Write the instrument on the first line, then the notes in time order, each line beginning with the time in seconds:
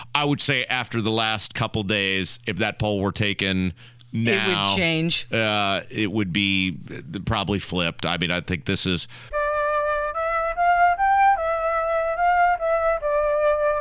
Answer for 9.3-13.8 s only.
flute
9.32 D5
10.13 E5
10.55 F5
10.97 G5
11.36 E5
12.16 F5
12.58 E5
13.01 D5